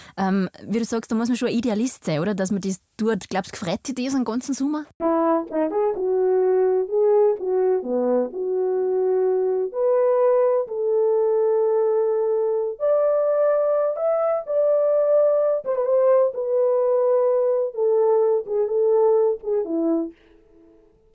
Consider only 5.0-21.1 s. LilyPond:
\new Staff \with { instrumentName = "horn" } { \time 4/4 \tempo 4 = 127 e'4 dis'8 gis'8 fis'2 | gis'4 fis'4 b4 fis'4~ | fis'2 b'2 | a'1~ |
a'8 d''2~ d''8 e''4 | d''2~ d''8 c''16 b'16 c''4 | b'2. a'4~ | a'8 gis'8 a'4. gis'8 e'4 | }